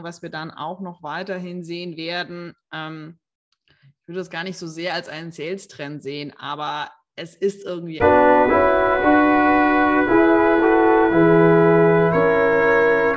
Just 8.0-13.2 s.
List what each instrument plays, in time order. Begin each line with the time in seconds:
8.00 tuba B3, trombone D4, horn F#4, trumpet B4
8.48 tuba C#4, trombone E4
9.02 tuba D4, trombone F#4
10.06 trombone E4, tuba E4, horn G#4
10.60 trombone F#4, horn A4
11.11 tuba E3, trombone E4, horn G#4
12.12 tuba C#4, horn A#4, trumpet C#5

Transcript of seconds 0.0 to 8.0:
und was wir dann auch noch weiterhin sehen werden. Ähm, ich würde das gar nicht so sehr als einen Sales-Trend sehen, aber es ist irgendwie